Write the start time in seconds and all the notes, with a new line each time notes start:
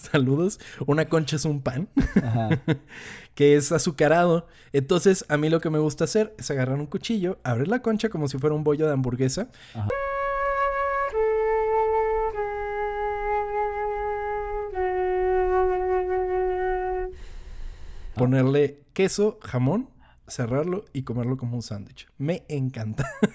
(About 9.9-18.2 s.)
9.90 C#5
11.13 A4
12.33 G#4
14.72 F#4